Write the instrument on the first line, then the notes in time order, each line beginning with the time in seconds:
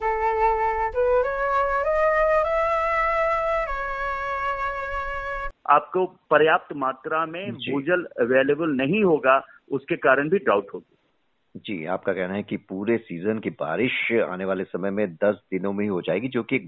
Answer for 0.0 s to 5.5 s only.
flute
0.01 A4
0.93 B4
1.23 C#5
1.84 D#5
2.44 E5
3.66 C#5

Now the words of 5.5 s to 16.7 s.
आपको पर्याप्त मात्रा में भूजल अवेलेबल नहीं होगा उसके कारण भी ड्राउट होगी। जी आपका कहना है कि पूरे सीज़न की बारिश आने वाले समय में दस दिनों में ही हो जाएगी जो कि एक